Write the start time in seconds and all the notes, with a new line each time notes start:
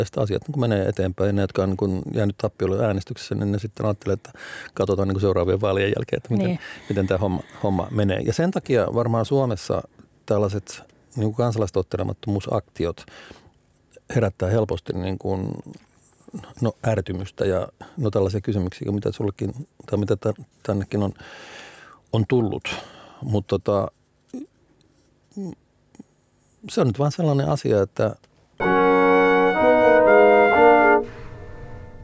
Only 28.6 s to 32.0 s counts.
28.60 F#3 C#4 A#4 F#5
29.54 B3 D#4 B4
29.83 A#3
30.05 G#3 F5
30.53 A#3 D4 A#4
30.79 G#4